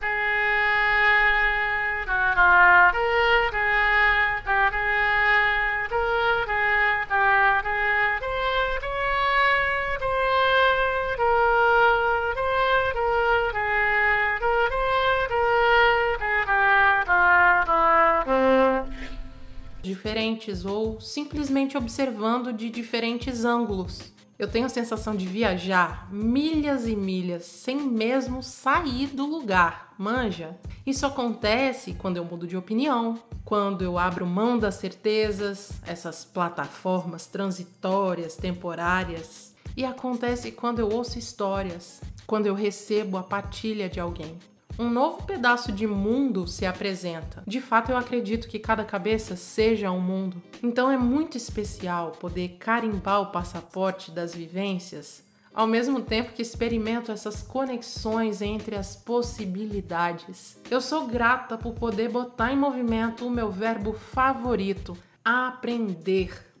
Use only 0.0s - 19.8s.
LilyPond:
\new Staff \with { instrumentName = "oboe" } { \time 4/4 \tempo 4 = 102 gis'2.~ gis'8 fis'8 | f'4 ais'4 gis'4. g'8 | gis'2 ais'4 gis'4 | g'4 gis'4 c''4 cis''4~ |
cis''4 c''2 ais'4~ | ais'4 c''4 ais'4 gis'4~ | gis'8 ais'8 c''4 ais'4. gis'8 | g'4 f'4 e'4 c'4 | }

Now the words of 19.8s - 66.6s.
diferentes ou simplesmente observando de diferentes ângulos. Eu tenho a sensação de viajar milhas e milhas sem mesmo sair do lugar, manja? Isso acontece quando eu mudo de opinião, quando eu abro mão das certezas, essas plataformas transitórias, temporárias, e acontece quando eu ouço histórias, quando eu recebo a partilha de alguém. Um novo pedaço de mundo se apresenta. De fato, eu acredito que cada cabeça seja um mundo. Então é muito especial poder carimbar o passaporte das vivências, ao mesmo tempo que experimento essas conexões entre as possibilidades. Eu sou grata por poder botar em movimento o meu verbo favorito, aprender